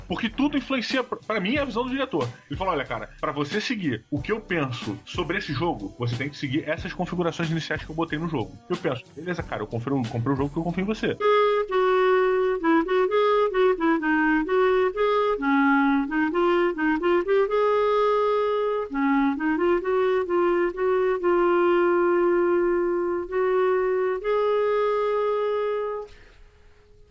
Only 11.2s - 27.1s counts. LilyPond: \new Staff \with { instrumentName = "clarinet" } { \time 4/4 \tempo 4 = 129 gis'4 fis'2 e'8 fis'8 | gis'4 fis'8 e'8 dis'4 fis'4 | gis'4 cis'4. dis'8 f'4 | dis'8 f'8 g'8 gis'2~ gis'8~ |
gis'8 cis'4 dis'8 f'8 fis'4 f'8~ | f'8 fis'4 f'2~ f'8~ | f'2 fis'2 | gis'1 | }